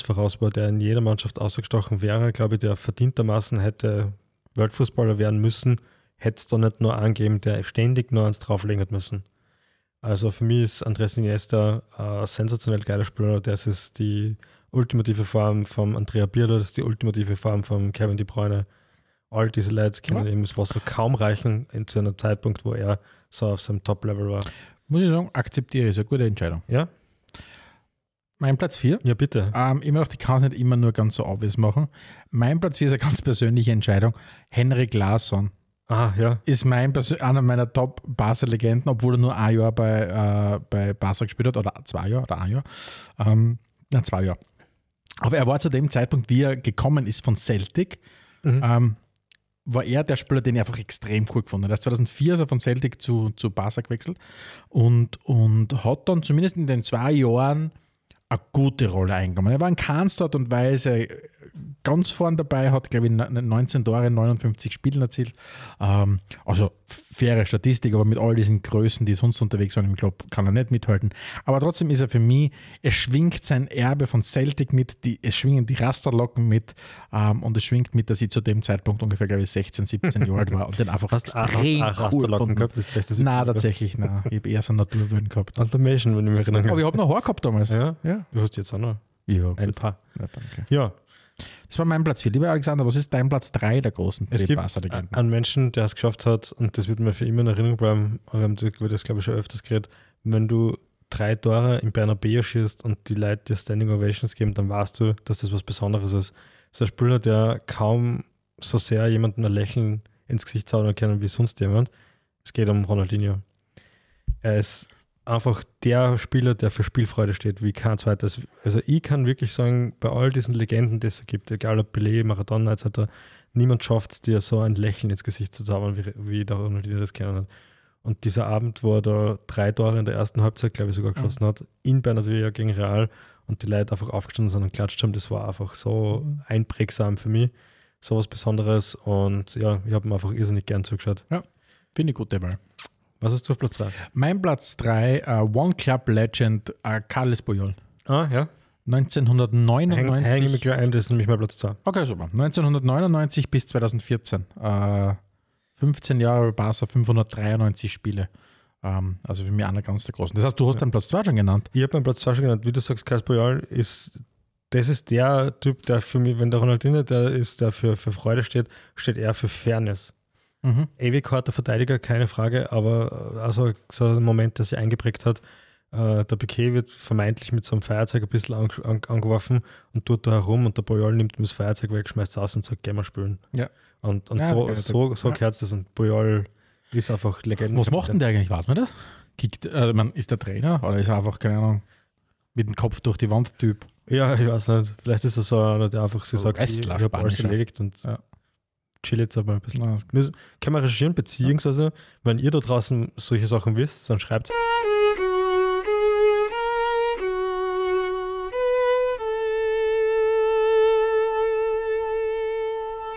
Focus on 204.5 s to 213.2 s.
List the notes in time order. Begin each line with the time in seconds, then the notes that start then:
204.50 A#4
204.83 G#4
205.17 F#4
205.85 G#4
206.51 A#4
207.19 F#4
208.52 B4
209.17 A4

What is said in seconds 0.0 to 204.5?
voraus war, der in jeder Mannschaft ausgestochen wäre. Glaube ich, der verdientermaßen hätte Weltfußballer werden müssen, hätte es da nicht nur angeben, der ständig nur eins drauflegen hat müssen. Also für mich ist Andres Iniesta ein sensationell geiler Spieler. Das ist die ultimative Form vom Andrea Pirlo, das ist die ultimative Form von Kevin De Bruyne. All diese Leute können Ja. ihm das Wasser kaum reichen in zu einem Zeitpunkt, wo er so auf seinem Top-Level war. Muss ich sagen, akzeptiere ich, ist eine gute Entscheidung. Ja? Mein Platz 4. Ja, bitte. Ähm, immer noch, ich kann es nicht immer nur ganz so obvious machen. Mein Platz 4 ist eine ganz persönliche Entscheidung. Henrik Larsson Ah, ja. ist mein einer meiner Top-Barca-Legenden, obwohl er nur ein Jahr bei, äh, bei Barca gespielt hat, oder zwei Jahre, oder ein Jahr. Ähm, na, zwei Jahre. Aber er war zu dem Zeitpunkt, wie er gekommen ist von Celtic, ähm, war er der Spieler, den ich einfach extrem cool gefunden habe. Er ist 2004 ist er von Celtic zu, zu Barca gewechselt und, und hat dann zumindest in den zwei Jahren eine gute Rolle eingenommen. Er war in keiner Art und Weise ganz vorn dabei, hat, glaube ich, 19 Tore, 59 Spielen erzielt. Ähm, also faire Statistik, aber mit all diesen Größen, die sonst unterwegs waren, ich glaube, kann er nicht mithalten. Aber trotzdem ist er für mich, er schwingt sein Erbe von Celtic mit, die, es schwingen die Rasterlocken mit ähm, und es schwingt mit, dass ich zu dem Zeitpunkt ungefähr, glaube ich, 16, 17 Jahre alt war und den einfach Hast extrem cool Rasterlocken gehabt bis 16, 17 Nein, tatsächlich, nein. Ich habe eher so Naturwürden gehabt. Automation, wenn ich mich erinnere. Aber ich habe noch Haar gehabt damals. ja? Ja. Du hast jetzt auch noch Ja, ein gut. paar. Ja, danke. Ja, Das war mein Platz 4. Lieber Alexander, was ist dein Platz 3 der großen es gibt einen Menschen, der es geschafft hat und das wird mir für immer in Erinnerung bleiben. Wir haben das, über das glaube ich, schon öfters geredet. Wenn du drei Tore in Bernabeu schießt und die Leute dir Standing Ovations geben, dann weißt du, dass das was Besonderes ist. Das ist ein Spieler, der kaum so sehr jemandem ein Lächeln ins Gesicht zaubern kann wie sonst jemand. Es geht um Ronaldinho. Er ist einfach der Spieler, der für Spielfreude steht, wie kein zweites. Also ich kann wirklich sagen, bei all diesen Legenden, die es gibt, egal ob Pelé, Maradona etc., niemand schafft es dir so ein Lächeln ins Gesicht zu zaubern, wie, wie der Ronaldinho das kennen hat. Und dieser Abend, wo er da drei Tore in der ersten Halbzeit, glaube ich, sogar geschossen hat, in Bernabeu gegen Real und die Leute einfach aufgestanden sind und klatscht haben, das war einfach so einprägsam für mich. So was Besonderes und ja, ich habe mir einfach irrsinnig gern zugeschaut. Finde ich gute Wahl. Was hast du auf Platz 3? Mein Platz 3, äh, One Club Legend, äh, Carles Puyol. Ah, ja. 1999. Hänge ich mich gleich ein, das ist nämlich mein Platz 2. Okay, super. 1999 bis 2014. Äh, 15 Jahre Barca, 593 Spiele. Ähm, also für mich einer ganz der großen. Das heißt, du hast deinen Platz 2 schon genannt. Ich habe meinen Platz 2 schon genannt. Wie du sagst, Carlos Puyol ist, das ist der Typ, der für mich, wenn der Ronaldinho der ist, der für, für Freude steht, steht er für Fairness. Mhm. Ewig harter Verteidiger, keine Frage, aber äh, also so ein Moment, der sich eingeprägt hat. Äh, der Piquet wird vermeintlich mit so einem Feuerzeug ein bisschen ang ang angeworfen und tut da herum und der Puyol nimmt ihm das Feuerzeug weg, schmeißt es aus und sagt, geh mal spülen. Ja. Und, und Ja, so, so, so ja. gehört es und Puyol ist einfach Legende. Was macht denn der eigentlich? Weiß man das? Kickt, äh, man, ist der Trainer oder ist er einfach, keine Ahnung, mit dem Kopf durch die Wand Typ? Ja, ich weiß nicht. Vielleicht ist er so einer, der einfach so So sagt, Wrestler, ich habe alles erledigt und Ja. Chill jetzt aber ein bisschen. Müssen- Können wir recherchieren, beziehungsweise, wenn ihr da draußen solche Sachen wisst, dann schreibt